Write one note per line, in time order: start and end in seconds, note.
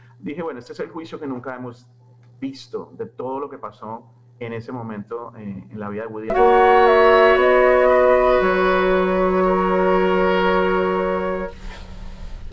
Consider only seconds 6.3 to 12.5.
6.30 11.47 F#4
6.30 7.88 C#5
6.30 6.86 F#5
6.36 7.35 A#3
6.86 7.38 E5
7.35 8.39 B3
7.35 8.41 D#5
7.88 9.43 B4
8.40 11.50 F#3
8.40 11.52 C#5
9.45 11.52 A#4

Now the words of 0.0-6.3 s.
Dije, bueno, este es el juicio que nunca hemos visto de todo lo que pasó en ese momento eh, en la vida de Woody